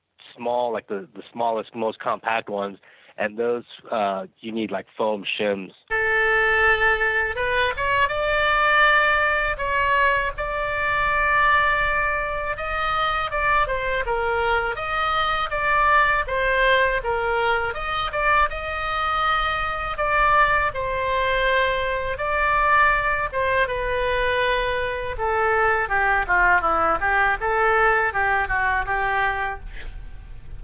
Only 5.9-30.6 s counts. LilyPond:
\new Staff \with { instrumentName = "oboe" } { \time 4/4 \tempo 4 = 81 a'2 b'8 cis''8 d''4~ | d''4 cis''4 d''2~ | d''4 dis''4 d''8 c''8 ais'4 | dis''4 d''4 c''4 ais'4 |
dis''8 d''8 dis''2 d''4 | c''2 d''4. c''8 | b'2 a'4 g'8 f'8 | e'8 g'8 a'4 g'8 fis'8 g'4 | }